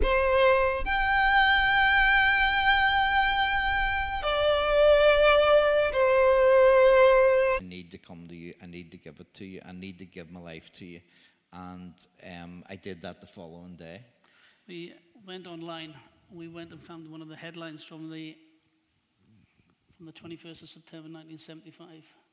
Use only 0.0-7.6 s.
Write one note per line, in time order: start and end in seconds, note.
0.02 0.85 C5
0.85 4.23 G5
4.23 5.92 D5
5.92 7.59 C5